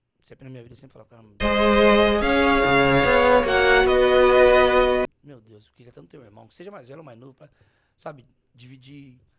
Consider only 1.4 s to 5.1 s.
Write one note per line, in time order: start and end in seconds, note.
1.40 2.21 G#3
1.40 3.45 G#4
1.40 2.20 C5
1.40 2.21 D#5
2.21 2.62 C#4
2.21 3.86 C#5
2.21 3.45 F5
2.65 3.04 C#3
3.04 3.43 B3
3.43 3.84 A#3
3.43 5.05 F#4
3.43 3.86 F#5
3.84 5.05 B3
3.84 5.05 B4
3.84 5.05 D#5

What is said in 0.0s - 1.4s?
Sempre na minha vida, eu sempre falava, cara,